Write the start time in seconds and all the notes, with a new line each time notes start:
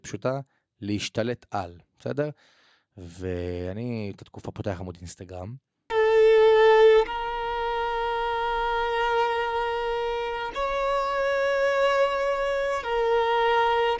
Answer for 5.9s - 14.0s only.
5.90 A4
7.05 A#4
10.54 C#5
12.83 A#4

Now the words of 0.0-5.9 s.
פשוטה להשתלט על, בסדר? ואני את התקופה פותח עמוד אינסטגרם,